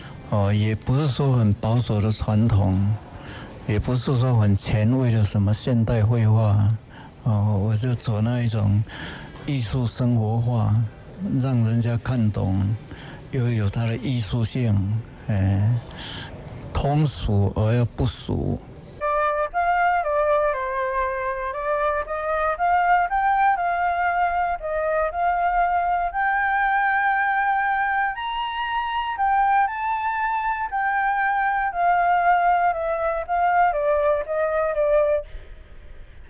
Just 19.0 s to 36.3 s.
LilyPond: \new Staff \with { instrumentName = "flute" } { \time 4/4 \tempo 4 = 118 d''4 f''4 d''4 c''4~ | c''4 d''4 dis''4 f''4 | g''4 f''2 dis''4 | f''2 g''2~ |
g''2 ais''2 | g''4 a''2 g''4~ | g''4 f''2 e''4 | f''4 d''4 dis''4 d''4 | }